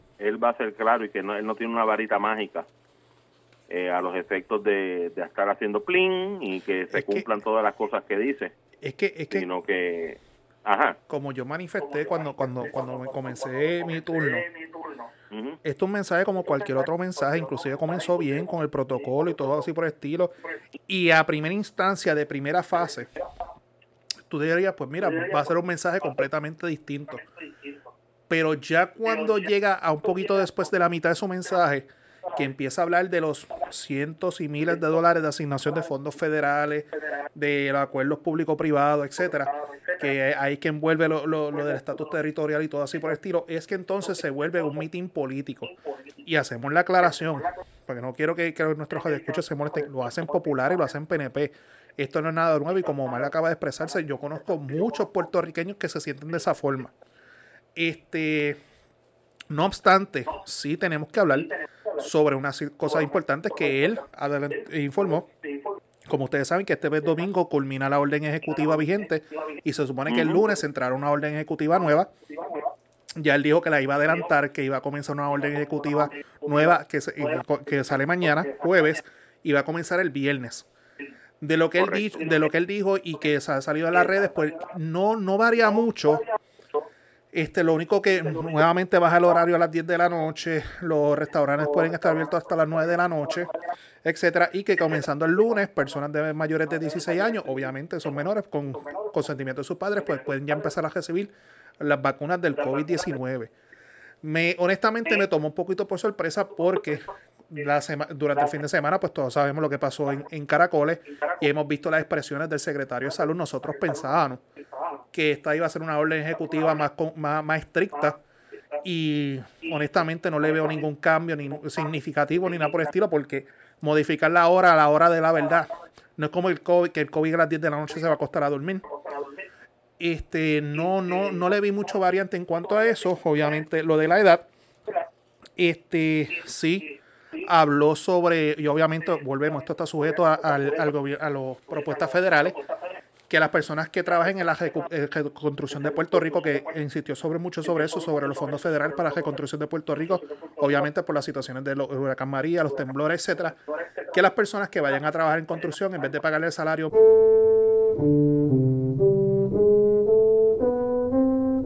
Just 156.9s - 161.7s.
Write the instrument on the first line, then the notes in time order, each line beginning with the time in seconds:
tuba
156.92 A3
157.98 D3
158.49 C3
158.98 G3
159.53 G#3
160.06 A3
160.59 B3
161.10 C4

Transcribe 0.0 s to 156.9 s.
él va a ser claro y que no, él no tiene una varita mágica eh, a los efectos de, de estar haciendo plin y que se Es que- cumplan todas las cosas que dice, Es que, es que sino que, ajá, como yo manifesté cuando, cuando, cuando me comencé mi turno, ujú, esto es un mensaje como cualquier otro mensaje, inclusive comenzó bien con el protocolo y todo así por el estilo. Y a primera instancia, de primera fase, tú dirías, pues mira, va a ser un mensaje completamente distinto. Pero ya cuando llega a un poquito después de la mitad de su mensaje, que empieza a hablar de los cientos y miles de dólares de asignación de fondos federales, de los acuerdos público-privados, etcétera, que hay que envuelve lo, lo- lo del estatus territorial y todo así por el estilo, es que entonces se vuelve un mitin político. Y hacemos la aclaración, porque no quiero que, que nuestros escuchas se molesten, lo hacen popular y lo hacen PNP. Esto no es nada nuevo y como Omar acaba de expresarse, yo conozco muchos puertorriqueños que se sienten de esa forma. Este, no obstante, sí tenemos que hablar sobre unas cosas importantes que él informó. Como ustedes saben que este mes domingo culmina la orden ejecutiva vigente y se supone que el lunes entrará una orden ejecutiva nueva. Ya él dijo que la iba a adelantar, que iba a comenzar una orden ejecutiva nueva que, se- que sale mañana, jueves, y va a comenzar el viernes. De lo que él dijo, de lo que él dijo y que se ha salido en las redes, pues no, no varía mucho. Este, lo único que nuevamente baja el horario a las 10 de la noche, los restaurantes pueden estar abiertos hasta las 9 de la noche, etcétera, y que comenzando el lunes, personas de mayores de 16 años, obviamente son menores con consentimiento de sus padres, pues pueden ya empezar a recibir las vacunas del COVID-19. Me, honestamente me tomó un poquito por sorpresa porque la sema- durante el fin de semana, pues todos sabemos lo que pasó en, en Caracoles y hemos visto las expresiones del secretario de salud. Nosotros pensábamos que esta iba a ser una orden ejecutiva más, más, más estricta y honestamente no le veo ningún cambio ni significativo ni nada por el estilo porque modificar la hora a la hora de la verdad no es como el COVID, que el COVID a las 10 de la noche se va a acostar a dormir. Este, no, no, no le vi mucho variante en cuanto a eso. Obviamente, lo de la edad. Este, sí, habló sobre, y obviamente, volvemos, esto está sujeto a, al, al gobier- a las propuestas federales, que las personas que trabajen en la eh, reconstrucción de Puerto Rico, que insistió sobre mucho sobre eso, sobre los fondos federales para la reconstrucción de Puerto Rico, obviamente por las situaciones de los huracán María, los temblores, etcétera, que las personas que vayan a trabajar en construcción, en vez de pagarle el salario